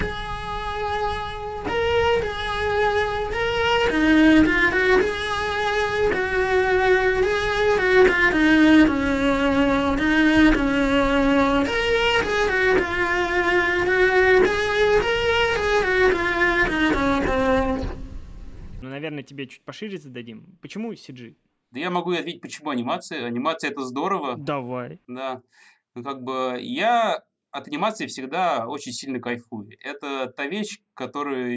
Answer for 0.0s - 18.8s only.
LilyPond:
\new Staff \with { instrumentName = "cello" } { \time 4/4 \tempo 4 = 108 gis'2. ais'4 | gis'2 ais'4 dis'4 | f'8 fis'8 gis'2 fis'4~ | fis'4 gis'4 fis'8 f'8 dis'4 |
cis'2 dis'4 cis'4~ | cis'4 ais'4 gis'8 fis'8 f'4~ | f'4 fis'4 gis'4 ais'4 | gis'8 fis'8 f'4 dis'8 cis'8 c'4 | }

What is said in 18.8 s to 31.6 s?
но, наверное, тебе чуть пошире зададим. Почему CG? Да я могу ответить, почему анимация. Анимация это здорово. Давай. Да. Ну, как бы я от анимации всегда очень сильно кайфую. Это та вещь, которую